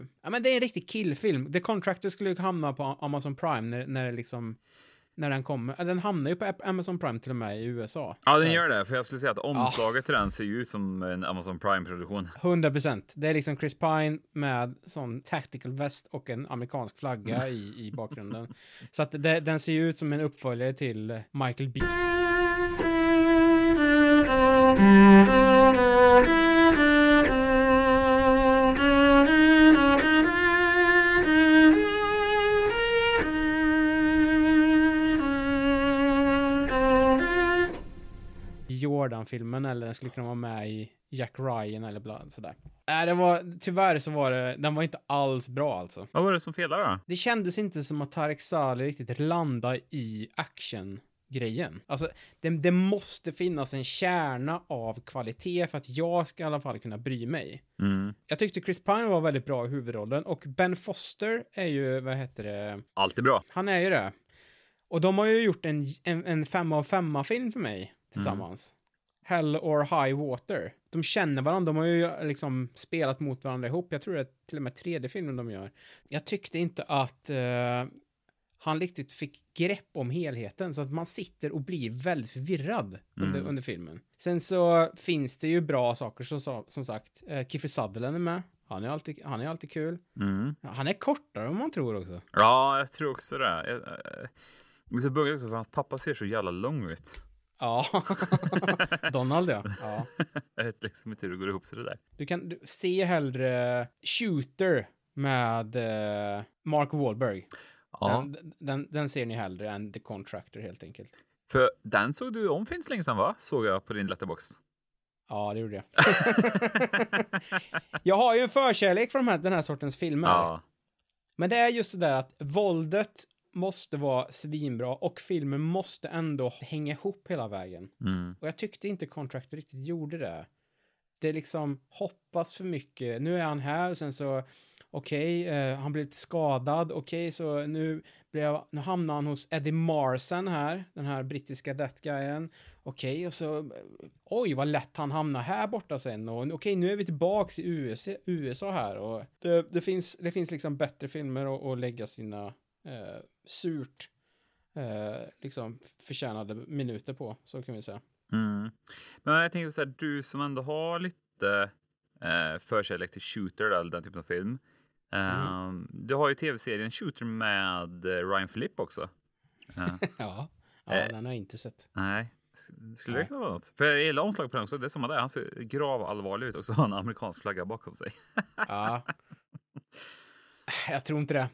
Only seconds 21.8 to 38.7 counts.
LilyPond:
\new Staff \with { instrumentName = "cello" } { \time 4/4 \tempo 4 = 121 f'2 e'2 | d'4 c'4 g4 c'4 | b4 e'4 d'4 c'4~ | c'2 cis'4 dis'4 |
cis'8 dis'8 f'2 dis'4 | gis'2 ais'4 dis'4~ | dis'2. cis'4~ | cis'2 c'4 f'4 | }